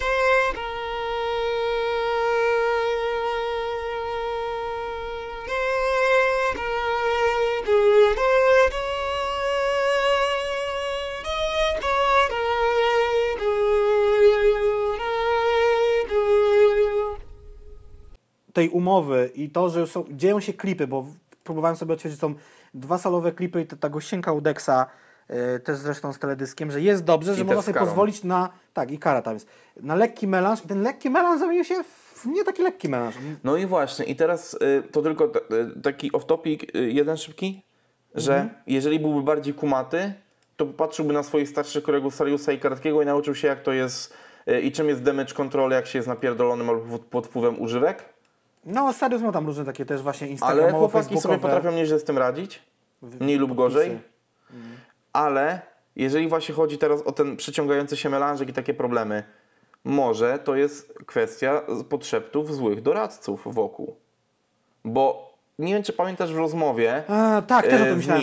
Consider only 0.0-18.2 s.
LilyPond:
\new Staff \with { instrumentName = "violin" } { \time 4/4 \tempo 4 = 112 c''4 ais'2.~ | ais'1~ | ais'2~ ais'16 c''4.~ c''16~ | c''16 ais'2 gis'4 c''8.~ |
c''16 cis''2.~ cis''8.~ | cis''4 dis''4 cis''4 ais'4~ | ais'4 gis'2. | ais'2 gis'2 | }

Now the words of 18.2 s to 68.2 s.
tej umowy i to, że są, dzieją się klipy, bo próbowałem sobie odświeżyć, są dwa salowe klipy i ta, ta gościenka Udexa, yy, też zresztą z teledyskiem, że jest dobrze, że też można sobie karą. pozwolić na, tak i kara tam jest, na lekki melanż i ten lekki melanż zamienił się w nie taki lekki melanż. No i właśnie, i teraz y, to tylko t- y, taki off-topic, y, jeden szybki. że Mhm. jeżeli byłby bardziej kumaty, to popatrzyłby na swoich starszych kolegów Sariusa i Kartkiego i nauczył się jak to jest y, i czym jest damage control, jak się jest napierdolonym albo pod wpływem używek. No, Sarius miał tam różne takie też właśnie Ale Instagramowe, chłopaki sobie potrafią nieźle z tym radzić, mniej lub gorzej. Ale jeżeli właśnie chodzi teraz o ten przyciągający się melanżyk i takie problemy, może to jest kwestia podszeptów złych doradców wokół. Bo nie wiem, czy pamiętasz w rozmowie, A, tak, też o e, tym myślałem.